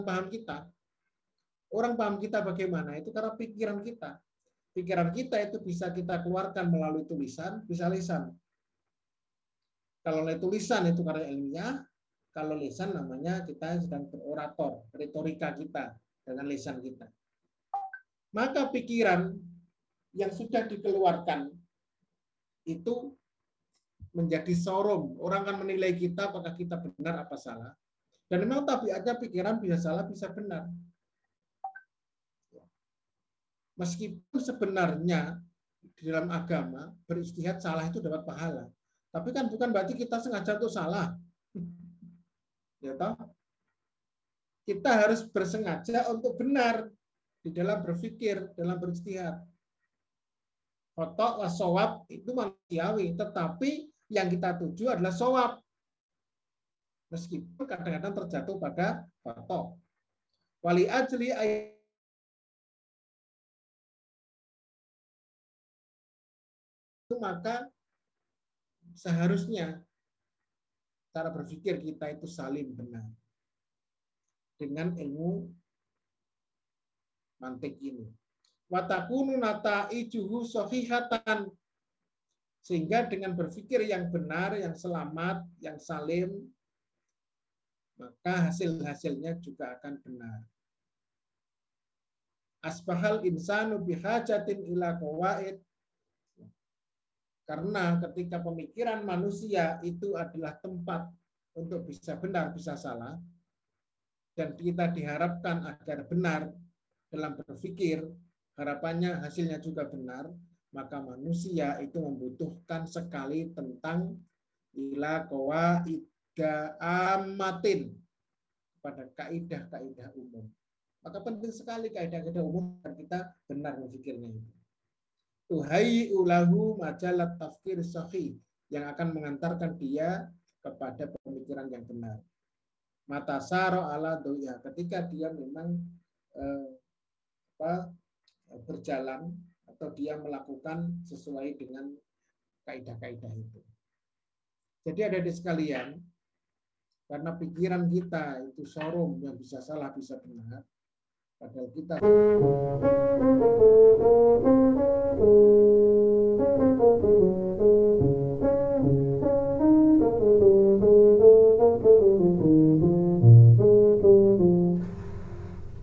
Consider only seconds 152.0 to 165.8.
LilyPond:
\new Staff \with { instrumentName = "tuba" } { \time 4/4 \tempo 4 = 150 gis4 cis4 cis'4 c'8 ais8 | a4 ais4 c'4 cis'4 | gis2. cis'8 c'8 | ais8 gis8 fis4 gis4 cis4 |
cis'4 cis4 cis'4 dis'4 | ais8 gis8 g4 gis4 a4 | ais8 a8 g8 f8 dis4 f4 | ais,4 gis4 g4 f4 | }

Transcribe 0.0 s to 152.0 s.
paham kita. Orang paham kita bagaimana? Itu karena pikiran kita. Pikiran kita itu bisa kita keluarkan melalui tulisan, bisa lisan. Kalau tulisan itu karya ilmiah, kalau lisan namanya kita sedang berorator, retorika kita dengan lisan kita. Maka pikiran yang sudah dikeluarkan itu menjadi sorum. Orang akan menilai kita apakah kita benar apa salah. Dan memang tabiatnya pikiran bisa salah, bisa benar. Meskipun sebenarnya di dalam agama beristihad salah itu dapat pahala. Tapi kan bukan berarti kita sengaja untuk salah. Ya toh? Kita harus bersengaja untuk benar di dalam berpikir, dalam beristihad. Foto wasowab itu manusiawi, tetapi yang kita tuju adalah sowab. Meskipun kadang-kadang terjatuh pada foto. Wali ajli maka seharusnya cara berpikir kita itu saling benar dengan ilmu mantik ini. Watakunu ijuhu sohihatan sehingga dengan berpikir yang benar, yang selamat, yang salim, maka hasil-hasilnya juga akan benar. Asbahal insanu bihajatin ila qawaid karena ketika pemikiran manusia itu adalah tempat untuk bisa benar, bisa salah, dan kita diharapkan agar benar dalam berpikir, harapannya hasilnya juga benar, maka manusia itu membutuhkan sekali tentang ila ida amatin pada kaidah-kaidah umum. Maka penting sekali kaidah-kaidah umum dan kita benar berpikirnya itu tuhai ulahu majalat tafkir sahih yang akan mengantarkan dia kepada pemikiran yang benar. Mata saro ala doya ketika dia memang eh, apa, berjalan atau dia melakukan sesuai dengan kaidah-kaidah itu. Jadi ada di sekalian, karena pikiran kita itu sorum yang bisa salah bisa benar, padahal kita